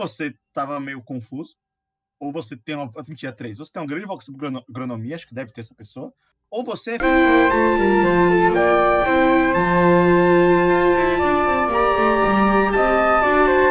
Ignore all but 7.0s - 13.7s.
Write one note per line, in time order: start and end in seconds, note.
7.00 7.24 C4
7.00 7.51 E4
7.00 7.77 C5
7.00 7.50 G5
7.24 7.50 A#3
7.50 7.76 A3
7.50 9.03 F4
7.50 8.52 A5
7.76 8.02 G3
7.76 8.04 A#4
8.02 8.49 F3
8.02 8.29 C5
8.29 8.54 A4
8.49 9.00 A#3
8.49 9.05 D5
8.49 9.54 G5
9.05 9.55 C4
9.05 9.55 E4
9.05 11.18 C5
9.54 10.69 F3
9.54 11.69 F4
9.54 11.70 A5
10.69 10.94 F4
10.96 11.22 E4
11.18 11.46 D4
11.18 12.71 D5
11.46 11.67 C4
11.67 11.92 A#3
11.67 13.22 G4
11.73 12.72 A#5
11.96 12.22 A3
12.24 12.74 G3
12.72 13.23 C4
12.72 13.21 D#5
12.72 13.71 A5
13.21 13.71 D4
13.21 13.71 F#4
13.21 13.47 D5
13.47 13.71 C5